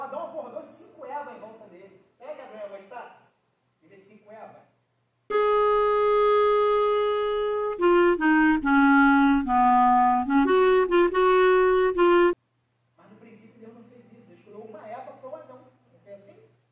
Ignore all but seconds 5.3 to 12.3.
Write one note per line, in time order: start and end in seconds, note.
5.30 7.78 G#4
7.78 8.17 F4
8.17 8.58 D#4
8.62 9.44 C#4
9.44 10.26 B3
10.26 10.45 C#4
10.45 10.86 F#4
10.88 11.09 F4
11.11 11.93 F#4
11.94 12.33 F4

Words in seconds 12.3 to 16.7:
Mas no princípio Deus não fez isso. Deus criou uma Eva para o Adão. Não foi assim?